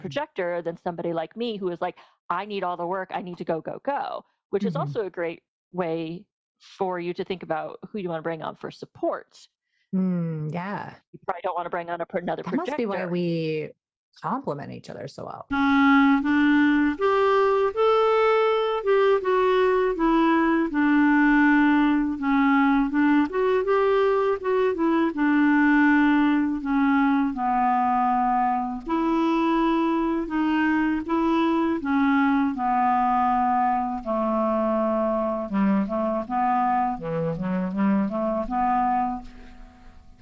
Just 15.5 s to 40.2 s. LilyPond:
\new Staff \with { instrumentName = "clarinet" } { \time 4/4 \tempo 4 = 81 cis'4 d'4 g'4 a'4~ | a'8 g'8 fis'4 e'4 d'4~ | d'4 cis'4 d'8 fis'8 g'4 | fis'8 e'8 d'2 cis'4 |
b2 e'2 | dis'4 e'4 cis'4 b4~ | b4 a2 g8 a8 | b4 e8 fis8 g8 a8 b4 | }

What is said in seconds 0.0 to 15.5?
projector than somebody like me who is like, I need all the work, I need to go, go, go, which mm-hmm. is also a great way for you to think about who you want to bring on for support. Mm, yeah. You probably don't want to bring on a, another that projector. must be why we complement each other so well.